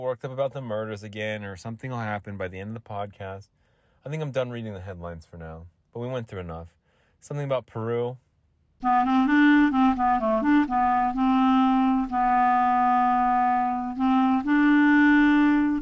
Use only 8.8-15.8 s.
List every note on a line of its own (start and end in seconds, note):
8.82 9.04 B3
9.04 9.26 C4
9.26 9.71 D4
9.71 9.94 C4
9.96 10.19 B3
10.19 10.42 A3
10.42 10.65 D4
10.67 11.14 B3
11.14 12.07 C4
12.09 13.96 B3
13.96 14.42 C4
14.44 15.82 D4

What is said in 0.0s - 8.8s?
worked up about the murders again, or something will happen by the end of the podcast. I think I'm done reading the headlines for now, but we went through enough. Something about Peru